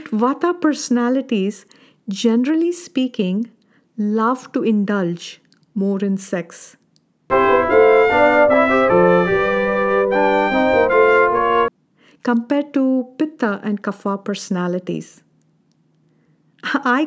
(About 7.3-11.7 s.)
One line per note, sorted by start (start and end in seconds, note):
7.30 7.47 C4
7.30 8.09 E4
7.30 7.67 G4
7.30 7.68 C5
7.49 7.69 B3
7.69 8.10 A3
7.69 8.09 C5
7.69 8.49 F5
8.09 8.47 B3
8.09 8.49 D4
8.09 8.67 D5
8.47 8.87 C4
8.47 8.69 E4
8.47 8.89 E5
8.67 8.88 G4
8.67 9.27 C5
8.88 9.30 F3
8.88 9.26 A4
8.88 10.09 D5
9.26 10.50 G3
9.26 10.06 G4
9.26 10.51 B4
10.10 10.52 D4
10.10 10.89 G5
10.50 10.70 C4
10.50 10.91 D#4
10.50 11.31 C5
10.73 10.91 A#3
10.89 11.30 A3
10.89 11.68 F4
10.89 11.29 F5
11.30 11.68 A#3
11.30 11.68 A#4
11.30 11.68 C#5